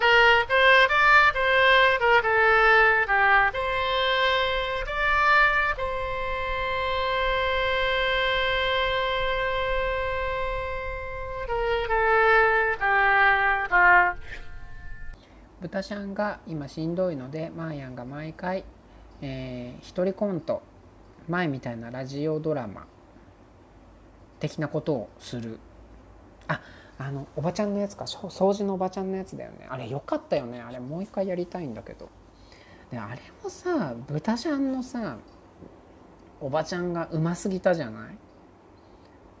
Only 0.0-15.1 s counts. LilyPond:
\new Staff \with { instrumentName = "oboe" } { \time 4/4 \tempo 4 = 136 ais'4 c''4 d''4 c''4~ | c''8 ais'8 a'2 g'4 | c''2. d''4~ | d''4 c''2.~ |
c''1~ | c''1~ | c''2 ais'4 a'4~ | a'4 g'2 f'4 | }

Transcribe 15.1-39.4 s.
豚ちゃんが今しんどいのでマーヤンが毎回、えー、一人コント前みたいなラジオドラマ的なことをする。ああのおばちゃんのやつか掃除のおばちゃんのやつだよね。あれよかったよね。あれもう一回やりたいんだけど。であれもさ豚ちゃんのさおばちゃんがうますぎたじゃない？